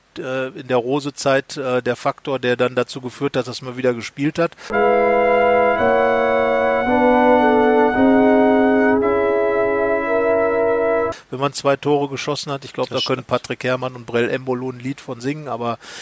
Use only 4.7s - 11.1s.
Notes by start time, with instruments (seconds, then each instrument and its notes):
4.70 tuba G#3, trombone E4, horn B4, trumpet F5
5.77 tuba A#3, horn C#5, trumpet F#5
6.85 tuba B3, trombone D4, horn B4
7.40 horn A4
7.94 tuba C4, trombone D#4, horn G#4
9.00 tuba C#4, trombone E4, trumpet E5
10.06 horn A#4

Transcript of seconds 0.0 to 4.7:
äh, in der Rose-Zeit äh, der Faktor, der dann dazu geführt hat, dass man wieder gespielt hat,